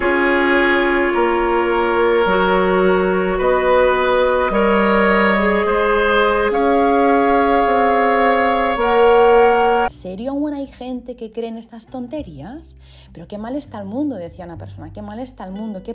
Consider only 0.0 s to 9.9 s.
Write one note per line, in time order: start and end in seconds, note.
0.00 1.10 C#4
0.00 2.24 F4
0.00 1.13 G#4
0.00 3.39 C#5
1.13 2.25 A#3
1.13 3.37 A#4
2.25 3.38 F#3
2.25 4.51 F#4
3.37 4.50 B3
3.37 4.51 B4
3.37 6.51 D#5
4.50 5.63 G3
4.50 5.36 A#4
4.50 5.66 C#5
5.38 8.77 G#4
5.65 6.50 G#3
5.65 6.51 C5
6.50 7.63 C#4
6.50 9.88 C#5
6.50 8.78 F5
7.65 8.76 C4
8.76 9.88 A#3
8.76 9.88 A#4
8.76 9.88 F#5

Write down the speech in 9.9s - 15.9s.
serio aún hay gente que cree en estas tonterías? Pero qué mal está el mundo, decía una persona, qué mal está el mundo, qué